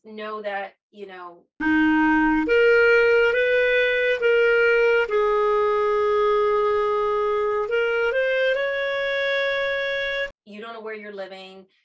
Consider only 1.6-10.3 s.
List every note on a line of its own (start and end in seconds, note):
1.60 2.47 D#4
2.47 3.33 A#4
3.33 4.20 B4
4.20 5.07 A#4
5.08 7.68 G#4
7.68 8.12 A#4
8.12 8.55 C5
8.55 10.29 C#5